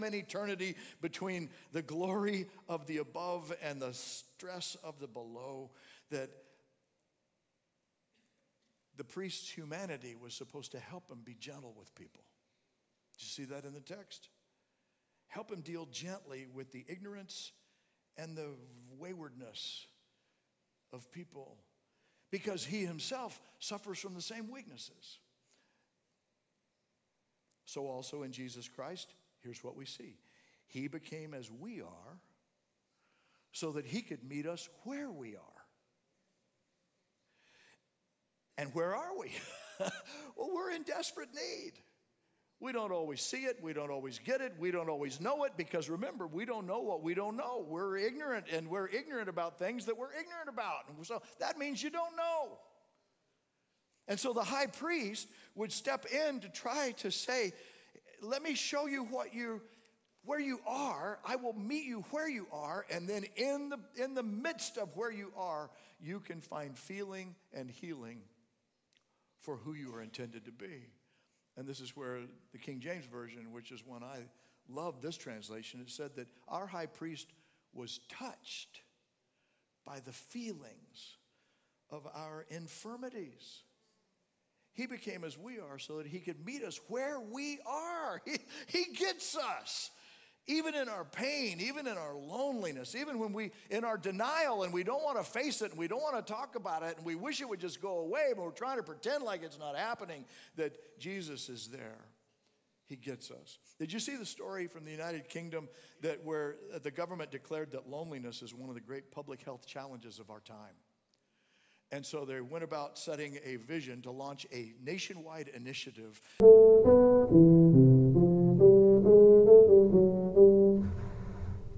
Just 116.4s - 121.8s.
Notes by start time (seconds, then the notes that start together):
116.40 A3
116.84 B3
117.31 E3
117.72 C3
118.15 F3
118.59 G3
119.04 G#3
119.46 A3
119.67 G3
119.92 F#3
120.34 G3